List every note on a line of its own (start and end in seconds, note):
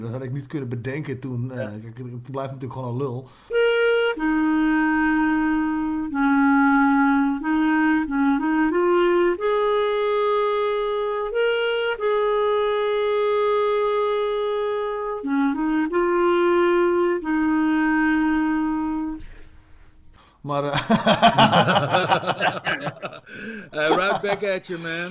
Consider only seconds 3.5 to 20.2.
3.50 4.15 A#4
4.16 6.10 D#4
6.10 7.40 C#4
7.40 8.05 D#4
8.06 8.38 C#4
8.38 8.70 D#4
8.70 9.35 F4
9.38 11.31 G#4
11.31 11.96 A#4
11.98 15.23 G#4
15.23 15.54 C#4
15.54 15.86 D#4
15.90 17.20 F4
17.20 19.16 D#4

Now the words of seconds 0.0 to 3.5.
Dat had ik niet kunnen bedenken toen. eh, kijk, ik blijf natuurlijk gewoon een lul.